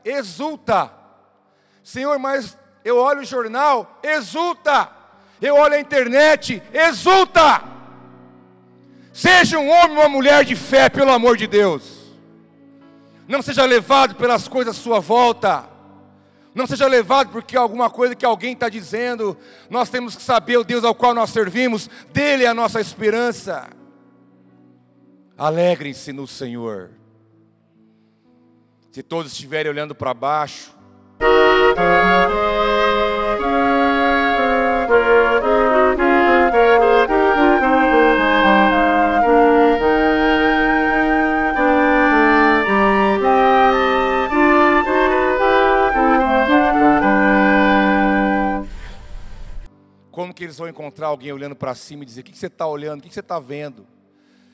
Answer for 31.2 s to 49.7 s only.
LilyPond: <<
  \new Staff \with { instrumentName = "flute" } { \time 4/4 \tempo 4 = 110 dis''4 f''4 dis''2 | f''2~ f''8. cis''4 dis''16~ | dis''8. f''2 g''4~ g''16~ | g''8. gis''8 g''8 f''2 g''16~ |
g''1~ | g''4 ais''4 g''4 a''4~ | a''2 g''2 | fis''4 g''2. | }
  \new Staff \with { instrumentName = "oboe" } { \time 4/4 ais'4 cis''4 c''2 | cis''2~ cis''8. f'4 dis'16~ | dis'8. gis'4 cis''8 c''8 ais'4 c''16~ | c''2~ c''8. ais'4~ ais'16~ |
ais'2. d''4~ | d''2 dis''2 | d''4 c''8 b'4. a'8 c''8~ | c''8 a'8 b'2. | }
  \new Staff \with { instrumentName = "clarinet" } { \time 4/4 fis'4 gis'2.~ | gis'2~ gis'8. ais'4 gis'16~ | gis'16 fis'8 f'4 ais'8 gis'8 g'8 f'8 dis'16~ | dis'2~ dis'8. d'4 dis'16~ |
dis'2. d'4~ | d'4 g'2. | f'4 fis'4 g'4 e'8 a8 | d'1 | }
  \new Staff \with { instrumentName = "bassoon" } { \time 4/4 dis4 f8 fis8 gis2 | cis'4.~ cis'16 c'4 ais4 c'16~ | c'8. cis'8 c'8 ais4 dis'8 d'8 c'16~ | c'16 ais8 gis8 g8 gis4 ais4 dis16~ |
dis4.~ dis16 dis'4~ dis'16 b4 | a4 g4 c'2 | d'4 dis'4 e'4 c'4 | d'8 d8 g2. | }
>>